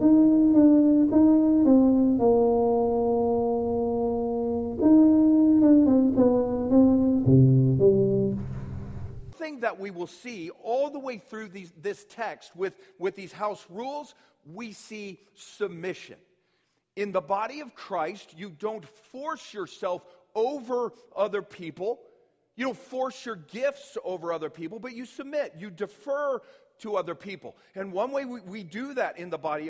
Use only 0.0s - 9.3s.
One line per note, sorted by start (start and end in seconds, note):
0.00 0.53 D#4
0.53 1.08 D4
1.11 1.65 D#4
1.65 2.18 C4
2.18 4.78 A#3
4.81 5.61 D#4
5.61 5.85 D4
5.85 6.12 C4
6.16 6.70 B3
6.70 7.24 C4
7.25 7.78 C3
7.78 8.33 G3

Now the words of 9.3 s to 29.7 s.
thing that we will see all the way through these, this text with, with these house rules, we see submission. In the body of Christ, you don't force yourself over other people. You don't force your gifts over other people, but you submit. You defer to other people. And one way we, we, do that in the body